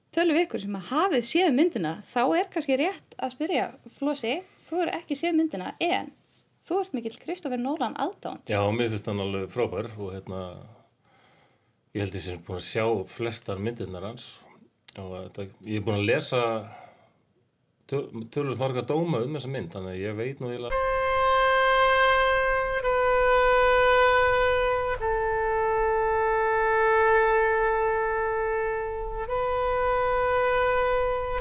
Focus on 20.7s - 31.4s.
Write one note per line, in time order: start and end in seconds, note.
20.70 22.82 C5
22.82 24.97 B4
25.00 29.28 A4
29.28 31.41 B4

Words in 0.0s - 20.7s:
tölum ykkur sem að hafið séð myndina, þá er kannski rétt að spyrja, Flósi, þú eru ekki séð myndina, en þú ert mikill Kristoffer Nólan aðdánd. Já, mér finnst hann alveg frábær og hérna, ég held sem ég er búin að sjá flestar myndirnar hans Þetta, ég er búin að lesa tölur marga dóma um þessa mynd þannig að ég veit nú